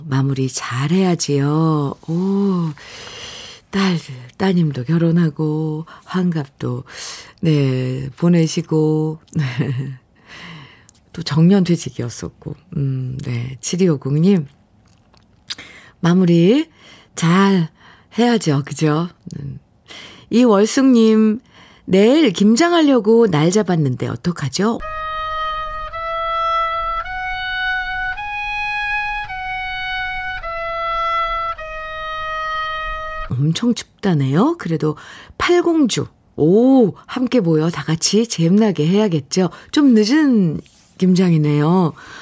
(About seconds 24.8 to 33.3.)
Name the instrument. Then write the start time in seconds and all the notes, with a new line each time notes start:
oboe
24.80 D#5
25.91 E5
27.03 F#5
28.16 G#5
29.27 F#5
30.41 E5
31.57 D#5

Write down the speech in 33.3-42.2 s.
엄청 춥다네요. 그래도 팔공주, 오, 함께 모여 다 같이 재밌나게 해야겠죠? 좀 늦은 김장이네요.